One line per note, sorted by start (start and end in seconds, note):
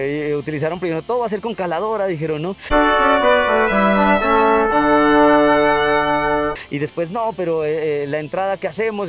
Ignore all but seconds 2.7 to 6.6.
2.70 2.93 D4
2.70 3.70 F#4
2.70 3.21 A4
2.70 3.66 D5
2.98 3.20 C#4
3.20 3.45 B3
3.20 4.20 B4
3.47 3.70 A3
3.66 4.20 G3
3.66 3.95 E4
3.66 4.66 E5
3.95 4.20 D4
4.20 4.69 A3
4.20 4.69 C#4
4.20 6.55 A4
4.69 6.55 D3
4.69 6.55 D4
4.69 6.55 F#5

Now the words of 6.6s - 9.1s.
Y después, no, pero la entrada que hacemos.